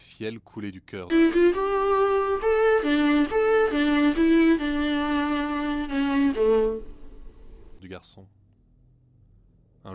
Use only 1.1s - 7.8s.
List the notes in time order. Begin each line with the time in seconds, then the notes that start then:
1.10 E4
1.33 F4
1.53 G4
2.42 A4
2.83 D4
3.31 A4
3.71 D4
4.16 E4
4.58 D4
5.89 C#4
6.35 A3